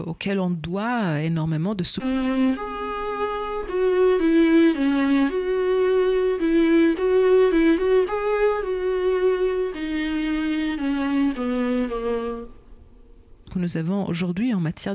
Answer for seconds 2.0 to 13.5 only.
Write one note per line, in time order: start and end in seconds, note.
2.00 2.55 C4
2.56 3.66 G#4
3.69 4.19 F#4
4.19 4.74 E4
4.74 5.29 C#4
5.29 6.39 F#4
6.39 6.94 E4
6.97 7.51 F#4
7.51 7.77 E4
7.77 8.05 F#4
8.07 8.62 G#4
8.62 9.72 F#4
9.74 10.77 D#4
10.77 11.33 C#4
11.36 11.89 B3
11.89 12.44 A#3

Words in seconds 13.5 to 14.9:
que nous avons aujourd'hui en matière